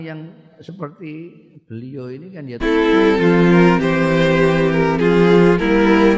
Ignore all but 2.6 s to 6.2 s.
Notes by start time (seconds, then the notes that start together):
2.60 A3 C4 E4 A4
2.91 G3
3.18 F3 F4
3.50 A#4
3.78 E3 G4 C5
4.71 A#4
4.98 F3 F4 G#4
5.58 G3 A#3 E4 A#4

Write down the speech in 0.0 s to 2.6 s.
yang seperti beliau ini kan ya